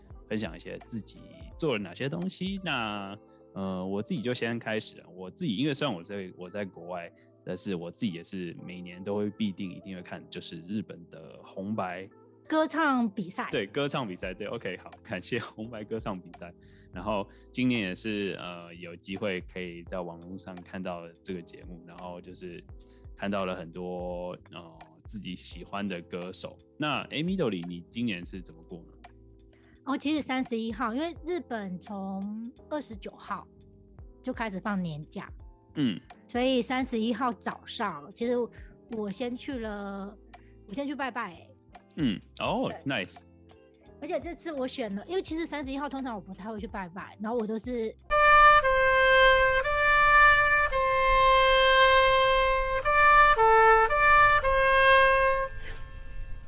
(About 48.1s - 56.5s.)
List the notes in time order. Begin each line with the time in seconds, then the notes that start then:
48.10 D5
48.62 C5
49.63 D5
50.71 C5
52.84 D5
53.36 A4
53.88 D5
54.42 C5